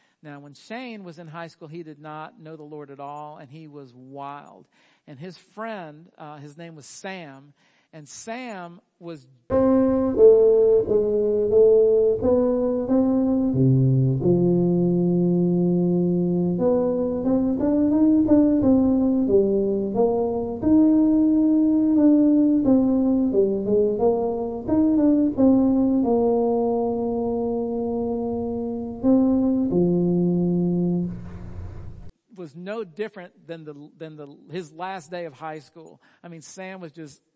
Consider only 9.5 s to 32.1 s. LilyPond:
\new Staff \with { instrumentName = "tuba" } { \time 4/4 \tempo 4 = 89 c'4 a4 gis4 a4 | b4 c'4 c4 f4~ | f2~ f8 b4 c'8 | d'8 dis'8 d'8 c'4 g4 ais8~ |
ais8 dis'2 d'4 c'8~ | c'8 g8 gis8 ais4 dis'8 d'8 c'8~ | c'8 ais2.~ ais8~ | ais4 c'4 f2 | }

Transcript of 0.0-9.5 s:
Now, when Shane was in high school, he did not know the Lord at all, and he was wild. And his friend, uh, his name was Sam, and Sam was